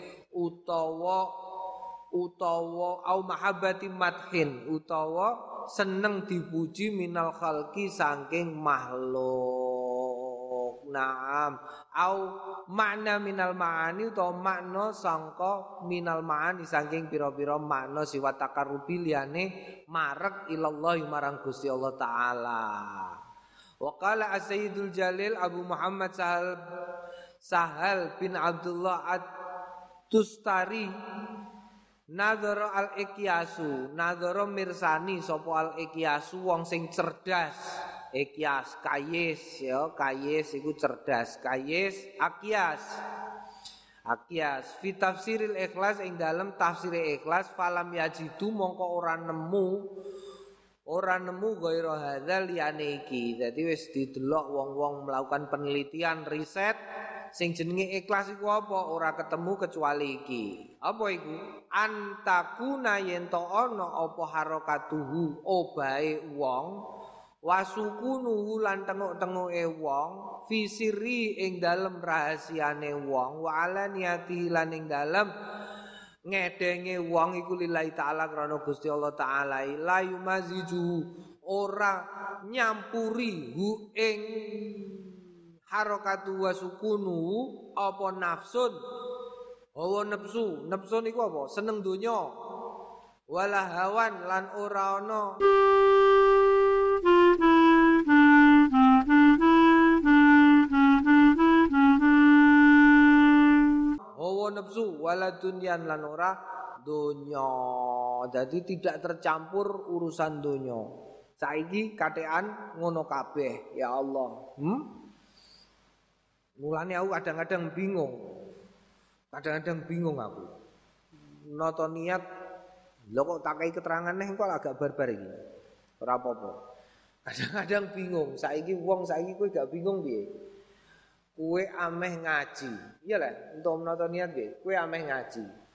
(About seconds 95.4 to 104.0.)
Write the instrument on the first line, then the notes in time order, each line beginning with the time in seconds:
clarinet
95.40 G4
97.02 F4
97.38 E4
98.04 D4
98.69 C4
99.06 D4
99.37 E4
100.01 D4
100.68 C#4
101.02 D4
101.35 E4
101.68 C#4
101.98 D4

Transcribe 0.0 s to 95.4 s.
utawa utawa au mahabbati madhin utawa seneng dipuji minal khalqi saking makhluk. Naam. Au makna minal maani utawa makna sangka minal maani saking pira-pira makna siwat takarubi liyane marek ilallah marang Gusti Allah taala. Wa qala as-sayyidul jalil Abu Muhammad Sahal Sahal bin Abdullah at-Tustari Nadhara al ikyasu, nadhara mirsani sapa al ikyasu wong sing cerdas. Ikyas, kayis ya, kayis iku cerdas, kayis akyas. Akyas fi tafsiril ikhlas ing dalem tafsir ikhlas falam yajidu mongko ora nemu ora nemu gaira hadzal liyane iki. Dadi wis didelok wong-wong melakukan penelitian riset sing jenenge ikhlas iku apa? Ora ketemu kecuali iki. Apa iku? Antakuna yen to ana apa harakatuhu obahe wong. Wasukunu lan tenguk-tenguke wong. Fisiri ing dalem rahasiane wong. Wa alaniyati lan ing dalem ngedenge wong iku lillahi taala krana Gusti Allah taala. La yumaziju ora nyampuri hu ing harakatu wa sukunu apa nafsun? Hawa nafsu. Nafsu niku apa? Seneng donya. Wala hawan lan ora ana